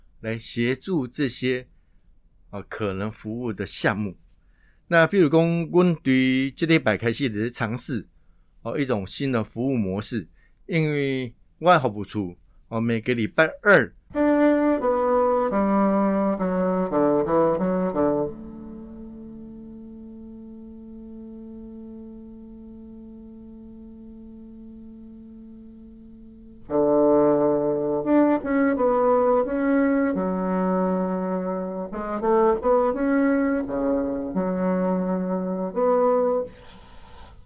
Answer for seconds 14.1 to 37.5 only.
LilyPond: \new Staff \with { instrumentName = "bassoon" } { \time 4/4 \tempo 4 = 86 d'4 b4 g4~ g16 fis8. | d8 e8 fis8 d8 a2~ | a1~ | a1~ |
a2 d2 | d'8 cis'8 b4 cis'4 fis4~ | fis4. gis8 a8 b8 cis'4 | cis4 fis2 b4 | }